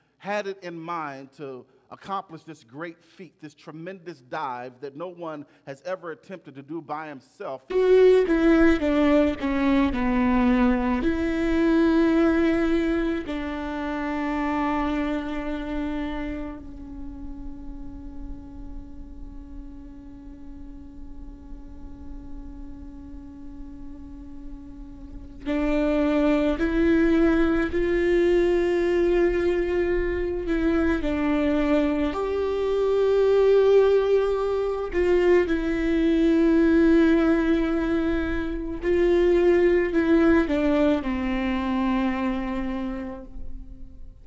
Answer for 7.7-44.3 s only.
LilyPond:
\new Staff \with { instrumentName = "viola" } { \time 4/4 \tempo 4 = 54 fis'8 e'8 d'8 cis'8 b4 e'4~ | e'4 d'2. | cis'1~ | cis'1 |
d'4 e'4 f'2~ | f'8 e'8 d'4 g'2~ | g'8 f'8 e'2. | f'4 e'8 d'8 c'2 | }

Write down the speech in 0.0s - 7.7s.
had it in mind to accomplish this great feat, this tremendous dive that no one has ever attempted to do by himself.